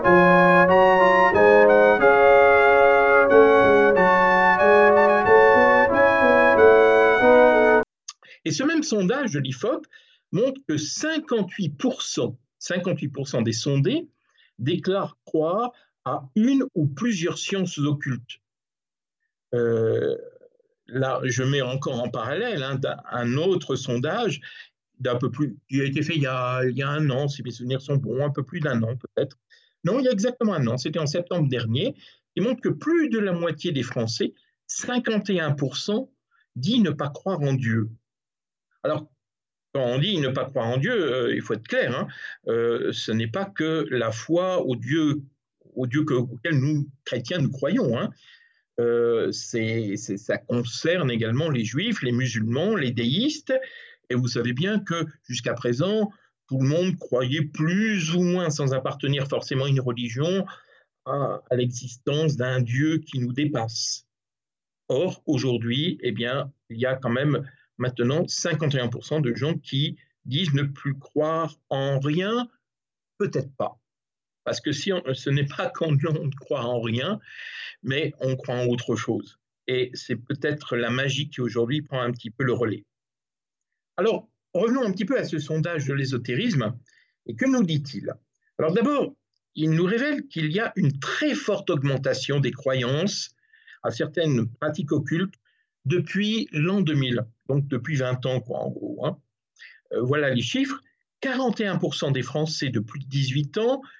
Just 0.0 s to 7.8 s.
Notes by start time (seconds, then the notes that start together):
0.00 F3 F4 C#5 G#5
0.67 F#3 F#4 A#5
0.99 F4
1.33 G#3 D#4 C5 G#5
1.68 F#5
1.98 C#4 G#4 C#5 F5
3.29 A3 C#4 F#5
3.63 G#3
3.95 F#3 F#4 A5
4.56 G#3 D5 G#5
4.96 A5
5.08 G#5
5.24 A3 C#5 A5
5.54 B3
5.88 C#4 E4 G#5
6.21 B3
6.55 A3 F#5
7.19 B3 D#4 B4
7.52 A4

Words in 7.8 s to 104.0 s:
Et ce même sondage de l'IFOP montre que 58%, 58 des sondés déclarent croire à une ou plusieurs sciences occultes. Euh, là, je mets encore en parallèle hein, un autre sondage d'un peu plus, qui a été fait il y a, il un an, si mes souvenirs sont bons, un peu plus d'un an peut-être. Non, il y a exactement un an, c'était en septembre dernier, qui montre que plus de la moitié des Français, 51%, dit ne pas croire en Dieu. Alors, quand on dit ne pas croire en Dieu, euh, il faut être clair, hein, euh, ce n'est pas que la foi au Dieu, au Dieu auquel nous, chrétiens, nous croyons. Hein. Euh, ça concerne également les juifs, les musulmans, les déistes. Et vous savez bien que jusqu'à présent, tout le monde croyait plus ou moins, sans appartenir forcément à une religion, à, l'existence d'un Dieu qui nous dépasse. Or, aujourd'hui, eh bien, il y a quand même maintenant 51% de gens qui disent ne plus croire en rien, peut-être pas. Parce que si ce n'est pas qu'on ne croit en rien, mais on croit en autre chose. Et c'est peut-être la magie qui aujourd'hui prend un petit peu le relais. Alors, revenons un petit peu à ce sondage de l'ésotérisme. Et que nous dit-il? Alors d'abord, il nous révèle qu'il y a une très forte augmentation des croyances à certaines pratiques occultes depuis l'an 2000, donc depuis 20 ans, quoi, en gros. Hein. Euh, voilà les chiffres. 41% des Français de plus de 18 ans